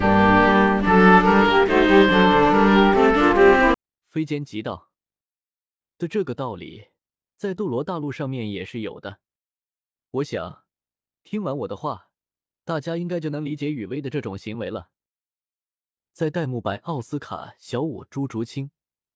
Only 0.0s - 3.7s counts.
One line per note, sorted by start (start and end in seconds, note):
0.00 0.42 G2
0.00 0.81 A#3
0.00 0.83 D4
0.00 0.81 G4
0.42 0.84 G3
0.81 1.26 F#3
0.81 1.65 D4
0.81 1.24 A4
0.81 1.48 A4
1.24 1.45 G3
1.24 1.65 A#4
1.45 1.66 A#3
1.45 1.67 G4
1.67 1.88 A3
1.67 2.09 D#4
1.67 1.86 F#4
1.67 2.52 C5
1.86 2.09 G3
1.86 2.07 G4
2.09 2.31 F#3
2.09 2.92 D4
2.09 2.70 A4
2.33 2.51 D3
2.51 2.93 G3
2.51 2.94 A#4
2.70 3.12 G4
2.93 3.14 A3
2.93 3.14 C4
2.93 3.35 A4
3.14 3.35 A#3
3.14 3.35 D4
3.14 3.58 F4
3.35 3.56 G3
3.35 3.74 C4
3.35 3.74 G4
3.58 3.67 C4
3.58 3.74 E4
3.67 3.74 A#3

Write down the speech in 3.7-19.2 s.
非奸即盗的这个道理，在斗罗大陆上面也是有的。我想，听完我的话。大家应该就能理解雨薇的这种行为了。在戴沐白、奥斯卡、小舞、朱竹清